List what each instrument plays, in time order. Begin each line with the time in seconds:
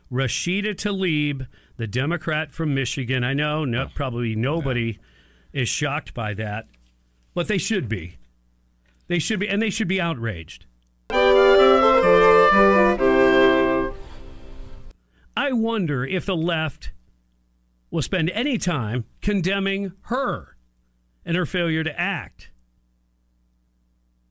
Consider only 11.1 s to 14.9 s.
11.10 bassoon B3, horn G4, violin D5, oboe G5
11.34 oboe F5
11.57 bassoon C4, oboe E5
11.81 horn A4, violin C5
11.94 horn A#4
12.01 bassoon F3, horn A4, oboe D5
12.51 bassoon G3, horn G4, violin B4
12.75 horn F4
12.96 bassoon C3, horn E4, violin G4, oboe C5